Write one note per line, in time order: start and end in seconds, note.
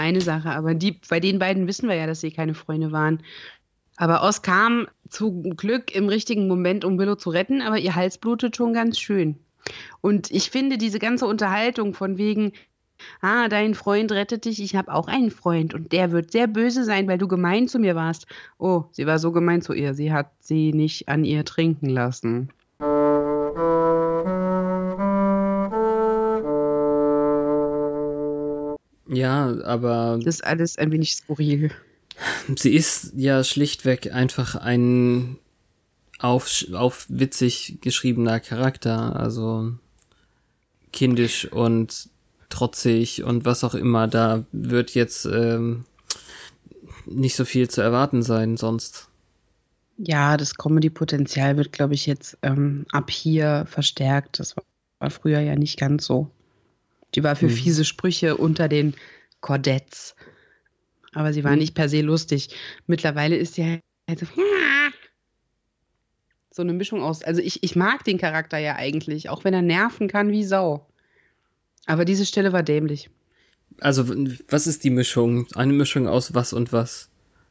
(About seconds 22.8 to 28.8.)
22.80 23.50 D3
23.55 24.23 E3
24.23 24.96 F#3
24.97 25.69 G3
25.69 26.41 A3
26.41 28.76 D3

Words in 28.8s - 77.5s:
Ja, aber Das ist alles ein wenig skurril. sie ist ja schlichtweg einfach ein auf, auf witzig geschriebener Charakter, also kindisch und trotzig und was auch immer. Da wird jetzt ähm, nicht so viel zu erwarten sein sonst. Ja, das Comedy-Potenzial wird, glaube ich, jetzt ähm, ab hier verstärkt. Das war, war früher ja nicht ganz so. Die war für Mhm. fiese Sprüche unter den Kordetts. Aber sie war Mhm. nicht per se lustig. Mittlerweile ist sie halt so, so eine Mischung aus. Also ich, ich mag den Charakter ja eigentlich, auch wenn er nerven kann wie Sau. Aber diese Stelle war dämlich. Also, was ist die Mischung? Eine Mischung aus was und was?